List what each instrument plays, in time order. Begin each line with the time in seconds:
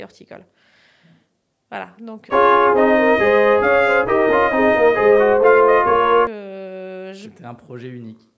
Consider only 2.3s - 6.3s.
2.30 tuba C#4, trombone F4, horn G#4, trumpet C#5
2.73 tuba C4, trombone D#4, trumpet D#5
2.98 horn A#4
3.19 tuba G#3, trombone G#4, horn C5
3.61 tuba C#4, horn C#5, trumpet F5
3.86 horn C5
4.06 tuba D#4, trombone G4, horn A#4, trumpet D#5
4.29 tuba C#4, trombone F4
4.51 tuba C4, trombone D#4, horn G#4
4.75 tuba A#3, horn A#4
4.94 tuba G#3, trombone G#4, horn C5
5.19 trombone F#4
5.39 tuba A3, trombone F4, trumpet F5
5.66 trumpet D#5
5.84 tuba A#3, horn A#4, trumpet C#5